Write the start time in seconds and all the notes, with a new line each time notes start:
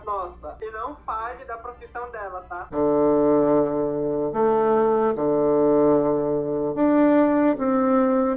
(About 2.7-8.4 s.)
2.71 D3
4.33 A3
5.15 D3
6.74 D4
7.58 C4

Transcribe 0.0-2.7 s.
Nossa, e não fale da profissão dela, tá?